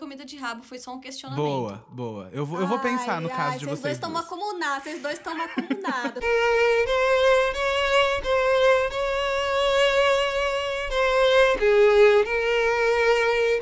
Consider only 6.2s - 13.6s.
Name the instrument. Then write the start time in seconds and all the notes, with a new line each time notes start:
violin
6.20 A#4
6.86 C5
7.53 C#5
8.23 C5
8.90 C#5
10.89 C5
11.59 G#4
12.25 A#4